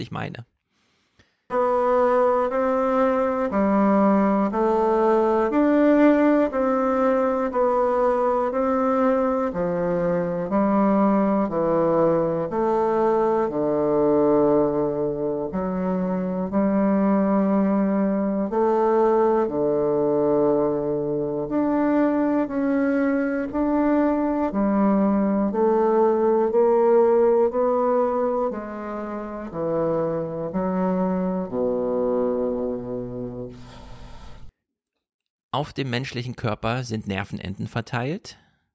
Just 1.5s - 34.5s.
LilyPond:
\new Staff \with { instrumentName = "bassoon" } { \time 4/4 \tempo 4 = 60 b4 c'4 g4 a4 | d'4 c'4 b4 c'4 | f4 g4 e4 a4 | d2 fis4 g4~ |
g4 a4 d2 | d'4 cis'4 d'4 g4 | a4 ais4 b4 gis4 | e4 fis4 b,2 | }